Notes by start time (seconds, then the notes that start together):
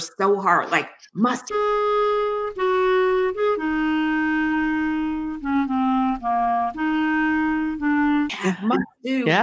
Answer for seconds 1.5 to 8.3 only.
1.50 G#4
2.56 F#4
3.34 G#4
3.57 D#4
5.40 C#4
5.65 C4
6.20 A#3
6.74 D#4
7.78 D4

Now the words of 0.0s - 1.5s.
so hard, like must